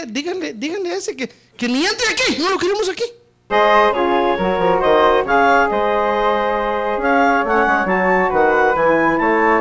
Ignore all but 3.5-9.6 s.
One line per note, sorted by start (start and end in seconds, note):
3.50 3.90 G#3
3.50 3.93 G#4
3.50 3.93 C5
3.50 3.92 D#5
3.90 4.34 C#3
3.90 4.37 F4
3.90 4.36 G#4
3.90 4.79 C#5
4.37 4.58 F#3
4.37 5.26 F#4
4.37 4.80 A#4
4.58 4.80 F3
4.80 5.24 D#3
4.80 5.23 C5
4.80 5.25 D#5
5.24 5.67 C#3
5.24 7.45 G#4
5.24 5.68 C#5
5.24 5.69 F5
5.69 6.97 G#3
5.69 7.02 C5
5.69 7.00 D#5
6.97 7.40 C#4
6.97 8.29 C#5
6.97 7.46 F5
7.44 7.66 A3
7.44 7.86 C#4
7.44 7.87 F#5
7.67 7.85 G#3
7.85 8.28 F#3
7.85 8.74 F#4
7.85 8.31 A5
8.29 8.75 D#3
8.29 9.17 B4
8.29 8.76 F#5
8.75 9.19 E3
8.75 9.61 E4
8.75 9.17 G#5
9.17 9.61 A3
9.17 9.61 C#5
9.17 9.61 A5